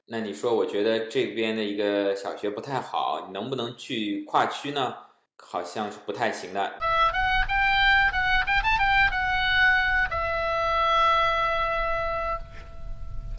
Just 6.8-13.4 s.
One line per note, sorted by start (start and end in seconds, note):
6.80 7.12 E5
7.12 7.45 F#5
7.48 8.12 G5
8.12 8.44 F#5
8.46 8.62 G5
8.63 8.78 A5
8.78 9.11 G5
9.11 10.08 F#5
10.10 12.38 E5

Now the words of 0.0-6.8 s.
那你说，我觉得这边的一个小学不太好，你能不能去跨区呢？好像是不太行的。